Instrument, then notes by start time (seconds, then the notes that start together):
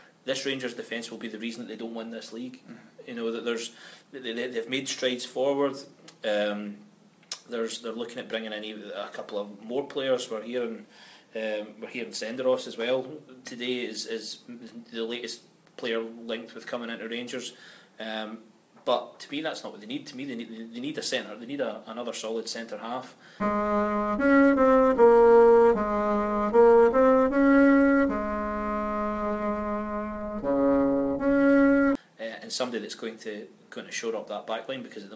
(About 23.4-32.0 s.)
bassoon
23.40 G#3
24.18 C#4
24.55 C4
24.97 A#3
25.74 G#3
26.52 A#3
26.92 C4
27.30 C#4
28.08 G#3
30.42 C#3
31.18 C#4